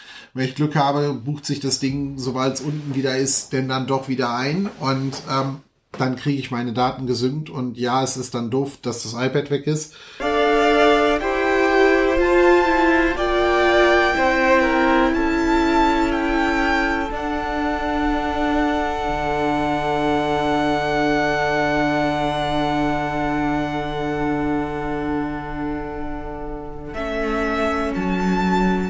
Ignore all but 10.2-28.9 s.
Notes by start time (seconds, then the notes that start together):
10.20 D4 A4 D5 F5
11.19 E4 G4 C5 G5
12.17 F4 A5
12.65 E4
13.15 A#3 F4 D5 G5
14.13 C4 E4 C5
14.62 A#4
15.13 C#4 A4 A5
16.11 G5
17.10 D4 F#5
19.07 D3
26.93 A3 C#4 E5
27.95 F#3 A5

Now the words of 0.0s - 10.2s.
wenn ich Glück habe, bucht sich das Ding, sobald es unten wieder ist, denn dann doch wieder ein. Und ähm, dann kriege ich meine Daten gesynkt. Und ja, es ist dann doof, dass das iPad weg ist.